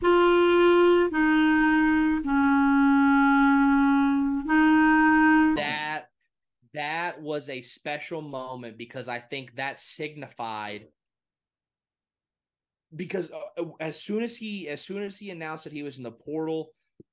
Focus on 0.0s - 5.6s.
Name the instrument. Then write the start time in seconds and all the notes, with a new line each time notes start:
clarinet
0.02 F4
1.10 D#4
2.24 C#4
4.45 D#4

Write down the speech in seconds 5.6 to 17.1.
that that was a special moment because I think that signified because uh, as soon as he as soon as he announced that he was in the portal